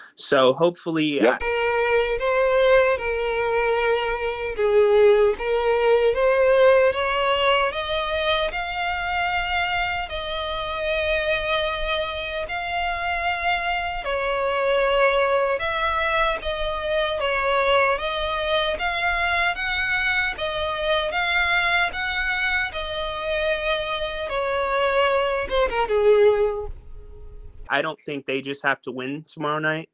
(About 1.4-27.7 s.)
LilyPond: \new Staff \with { instrumentName = "violin" } { \time 4/4 \tempo 4 = 76 ais'4 c''4 ais'2 | gis'4 ais'4 c''4 cis''4 | dis''4 f''2 dis''4~ | dis''2 f''2 |
cis''2 e''4 dis''4 | cis''4 dis''4 f''4 fis''4 | dis''4 f''4 fis''4 dis''4~ | dis''4 cis''4. c''16 ais'16 gis'4 | }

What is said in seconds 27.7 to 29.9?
I, I, don't think they just have to win tomorrow night.